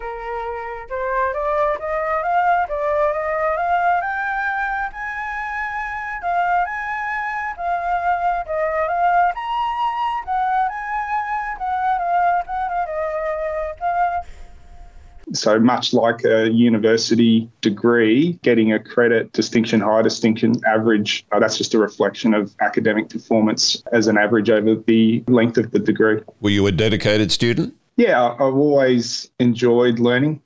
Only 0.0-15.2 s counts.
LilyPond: \new Staff \with { instrumentName = "flute" } { \time 4/4 \tempo 4 = 135 ais'2 c''4 d''4 | dis''4 f''4 d''4 dis''4 | f''4 g''2 gis''4~ | gis''2 f''4 gis''4~ |
gis''4 f''2 dis''4 | f''4 ais''2 fis''4 | gis''2 fis''4 f''4 | fis''8 f''8 dis''2 f''4 | }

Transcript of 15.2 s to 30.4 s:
So much like a university degree, getting a credit distinction, high distinction, average, uh, that's just a reflection of academic performance as an average over the length of the degree. Were you a dedicated student? Yeah, I've always enjoyed learning.